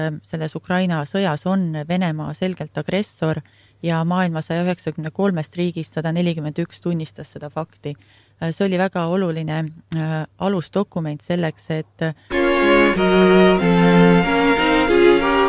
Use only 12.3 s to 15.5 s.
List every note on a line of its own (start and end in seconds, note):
12.30 12.61 A#3
12.30 12.94 C#4
12.30 12.95 F4
12.30 12.96 C#5
12.61 12.93 G#3
12.94 13.59 F#3
12.94 13.57 F#4
12.94 13.60 A#4
12.94 13.57 D#5
13.57 14.24 F3
13.57 14.22 C4
13.57 14.23 A4
13.57 15.49 F5
14.23 14.56 A#3
14.23 14.55 C#4
14.23 14.88 A#4
14.57 14.89 C4
14.57 14.87 D#4
14.87 15.49 C#4
14.87 15.20 F4
14.87 15.20 G#4
15.20 15.49 G4
15.20 15.49 A#4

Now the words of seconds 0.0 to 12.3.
selles Ukraina sõjas on Venemaa selgelt agressor ja maailma saja üheksakümne kolmest riigist sada nelikümmend üks tunnistas seda fakti. see oli väga oluline alusdokument selleks, et